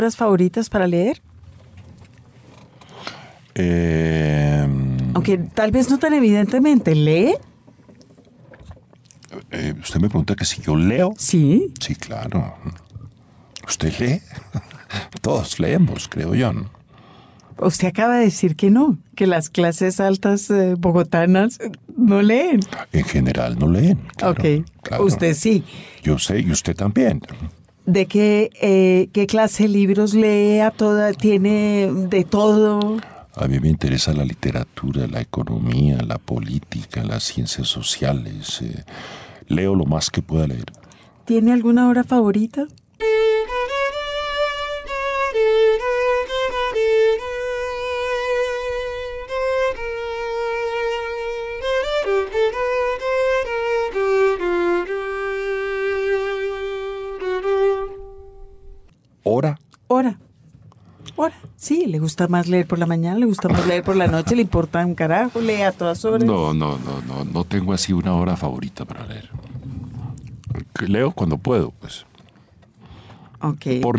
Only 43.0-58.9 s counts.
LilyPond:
\new Staff \with { instrumentName = "violin" } { \time 4/4 \tempo 4 = 129 a'4 b'8 cis''8 d''2 | cis''4 a'4 b'4 c''8 b'8 | a'4 b'2.~ | b'4. c''4 ais'4.~ |
ais'2~ ais'8 c''8 d''8 g'8 | a'8 b'4 c''4 ais'4 g'8~ | g'8 f'4 g'2~ g'8~ | g'2~ g'8 fis'8 g'4 | }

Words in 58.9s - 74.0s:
¿Hora? Hora. Hora. Sí, le gusta más leer por la mañana, le gusta más leer por la noche, le importa un carajo, lee a todas horas. No, no, no, no, no tengo así una hora favorita para leer. Leo cuando puedo, pues. Por